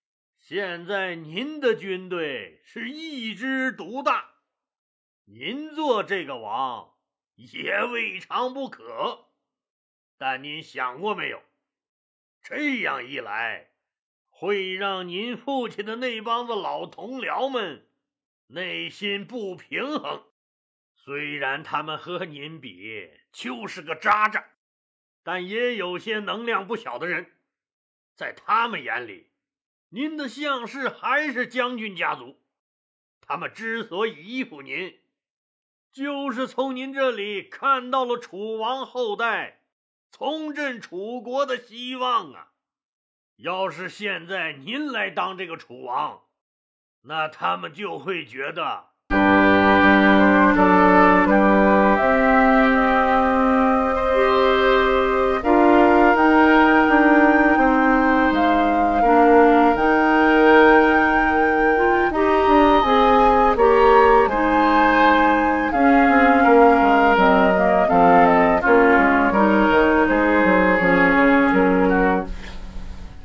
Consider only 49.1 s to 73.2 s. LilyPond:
<<
  \new Staff \with { instrumentName = "flute" } { \time 4/4 \tempo 4 = 83 b'4. c''8 d''4 b'4 | e''4 dis''2.~ | dis''8. f''4 g''2~ g''16~ | g''8. f''2 g''4~ g''16~ |
g''2 ais''4 gis''4 | ais''4 gis''2 f''4~ | f''4 dis''4 f''8 dis''8 cis''4~ | cis''4 c''4 cis''4 ais'4 | }
  \new Staff \with { instrumentName = "oboe" } { \time 4/4 g'2 a'4 g'4~ | g'2~ g'8. c''4~ c''16~ | c''8. ais'2. c''16~ | c''4.~ c''16 ais'2~ ais'16~ |
ais'2 dis''2 | cis''4 c''2 gis'4 | ais'2 a'4 f'4 | ais'4 gis'2~ gis'8 fis'8 | }
  \new Staff \with { instrumentName = "clarinet" } { \time 4/4 d'1 | c'2. g'4~ | g'8. f'4 dis'2~ dis'16~ | dis'4.~ dis'16 d'4 dis'4~ dis'16~ |
dis'4. f'8 g'4 gis'4 | g'4 dis'2 cis'4~ | cis'4 c'8 ais8 c'4 cis'4 | dis'2 cis'2 | }
  \new Staff \with { instrumentName = "bassoon" } { \time 4/4 g,4 g4 fis4 g4 | c'1~ | c'8. d'4 dis'4 d'4 c'16~ | c'8. gis4 ais4 dis4~ dis16~ |
dis2 dis'8 d'8 c'4 | ais4 gis2 cis'8 c'8 | ais8 gis8 fis4 f4 ais8 gis8 | g8 dis8 gis8 fis8 f8 cis8 fis4 | }
>>